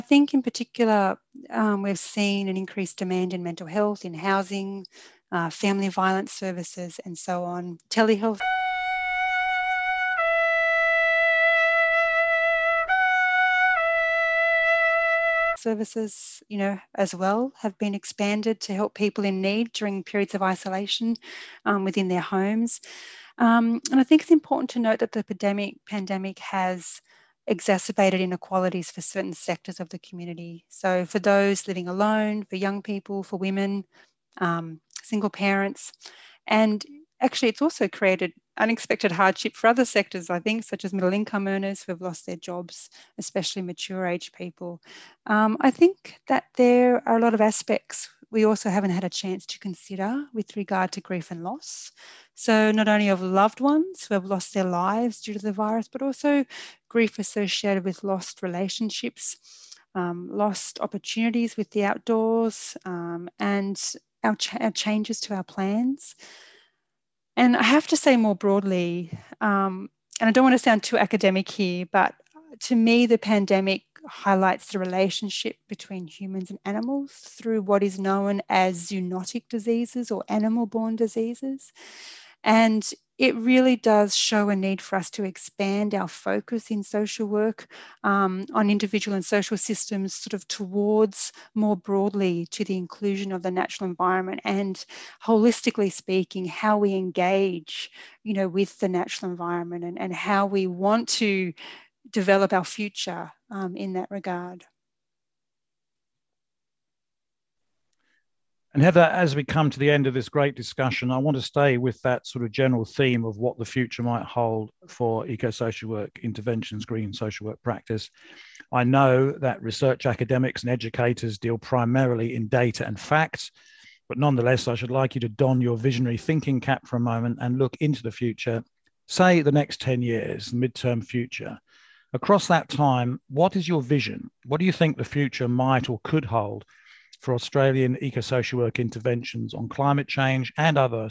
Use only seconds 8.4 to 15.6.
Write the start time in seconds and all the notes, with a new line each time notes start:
8.40 F#5
10.17 E5
12.88 F#5
13.76 E5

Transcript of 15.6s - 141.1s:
services, you know, as well have been expanded to help people in need during periods of isolation um, within their homes. Um, and I think it's important to note that the pandemic, pandemic has exacerbated inequalities for certain sectors of the community. So, for those living alone, for young people, for women, um, single parents, and actually, it's also created unexpected hardship for other sectors, I think, such as middle income earners who have lost their jobs, especially mature age people. Um, I think that there are a lot of aspects we also haven't had a chance to consider with regard to grief and loss. So, not only of loved ones who have lost their lives due to the virus, but also grief associated with lost relationships, um, lost opportunities with the outdoors, um, and our, ch- our, changes to our plans. And I have to say more broadly, um, and I don't want to sound too academic here, but to me, the pandemic highlights the relationship between humans and animals through what is known as zoonotic diseases or animal borne diseases. And it really does show a need for us to expand our focus in social work um, on individual and social systems, sort of towards more broadly to the inclusion of the natural environment and holistically speaking, how we engage, you know, with the natural environment and, and how we want to develop our future um, in that regard. And Heather, as we come to the end of this great discussion, I want to stay with that sort of general theme of what the future might hold for eco-social work interventions, green social work practice. I know that research academics and educators deal primarily in data and facts, but nonetheless, I should like you to don your visionary thinking cap for a moment and look into the future, say the next 10 years, the midterm future. Across that time, what is your vision? What do you think the future might or could hold for Australian eco social work interventions on climate change and other